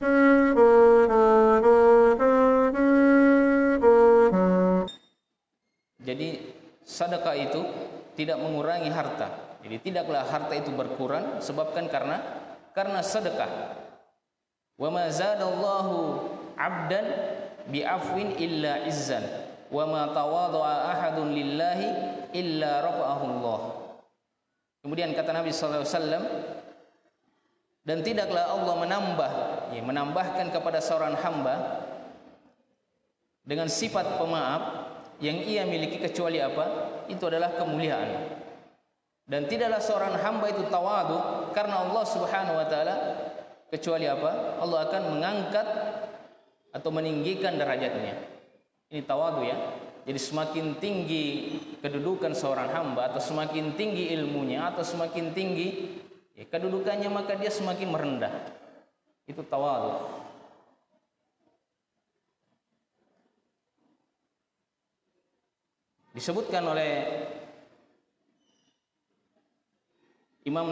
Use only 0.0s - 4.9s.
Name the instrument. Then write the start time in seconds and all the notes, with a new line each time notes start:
bassoon
0.01 C#4
0.55 A#3
1.08 A3
1.61 A#3
2.18 C4
2.72 C#4
3.80 A#3
4.30 F#3